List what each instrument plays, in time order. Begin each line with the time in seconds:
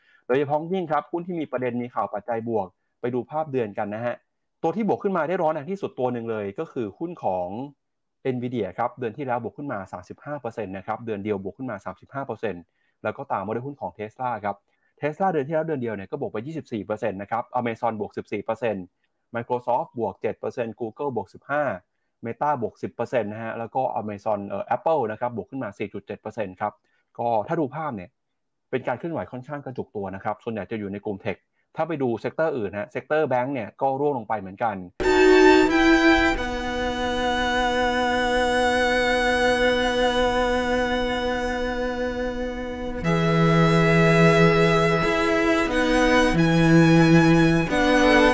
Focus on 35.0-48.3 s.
35.00 cello D#4, viola F#4, violin B4 A5
35.67 cello E4, viola E4, violin G5
36.35 cello B3, viola D#4, violin F#5
43.02 cello E3, viola G#4, violin E5
45.03 cello E4
45.66 cello B3, viola D#4, violin F#5
46.32 cello E3, viola E4, violin G#5
47.68 cello B3, viola D4, violin F#5
48.02 violin A4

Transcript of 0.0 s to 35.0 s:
โดยเฉพาะยิ่งครับหุ้นที่มีประเด็นมีข่าวปัจจัยบวกไปดูภาพเดือนกันนะฮะตัวที่บวกขึ้นมาได้ร้อนแรงที่สุดตัวหนึ่งเลย ก็คือหุ้นของ NVIDIA ครับเดือนที่แล้วบวกขึ้นมา 35%นะครับเดือนเดียวบวกขึ้นมา 35%แล้วก็ตามมาด้วยหุ้นของ Tesla ครับ Tesla เดือนที่แล้วเดือนเดียวเนี่ยก็บวกไป 24%นะครับ Amazon บวก 14% Microsoft บวก 7% Google บวก 15% Meta บวก 10%นะฮะแล้วก็ Amazon เอ่อ Apple นะครับบวกขึ้นมา 4.7%ครับ ก็ถ้าดูภาพเนี่ย เป็นการเคลื่อนไหวค่อนข้างกระจุกตัวนะครับส่วนใหญ่จะอยู่ในกลุ่ม tech ถ้าไปดู sector อื่นฮะ sector แบงก์เนี่ยก็ร่วงลงไปเหมือนกัน